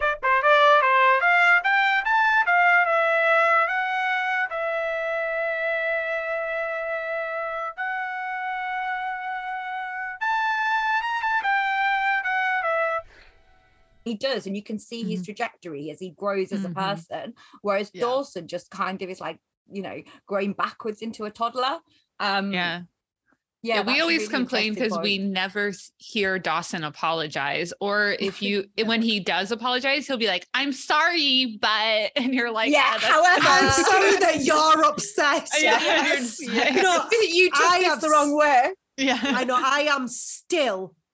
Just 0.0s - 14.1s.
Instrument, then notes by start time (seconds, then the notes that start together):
trumpet
0.00 D5
0.22 C5
0.42 D5
0.81 C5
1.20 F5
1.63 G5
2.04 A5
2.45 F5
2.85 E5
3.67 F#5
4.50 E5
7.76 F#5
10.20 A5
11.02 A#5
11.22 A5
11.42 G5
12.23 F#5
12.63 E5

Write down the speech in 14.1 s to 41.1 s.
he does, and you can see his trajectory as he grows as a Mhm. person. Whereas Yeah. Dawson just kind of is like, you know, growing backwards into a toddler. Um, Yeah. yeah, Yeah, we always really complain because we never hear Dawson apologize. Or if you, when he does apologize, he'll be like, I'm sorry, but, and you're like, Yeah, "Oh, that's however- I'm sorry that you're upset. Yeah, Yes, yes. You know, you took I this have the wrong way. Yeah. I know I am still